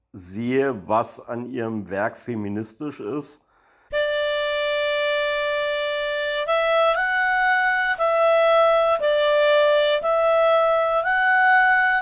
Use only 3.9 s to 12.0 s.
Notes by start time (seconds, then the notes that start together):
3.92 D5
6.47 E5
6.95 F#5
7.97 E5
8.99 D5
10.02 E5
11.03 F#5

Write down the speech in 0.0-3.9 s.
sehe, was an ihrem Werk feministisch ist.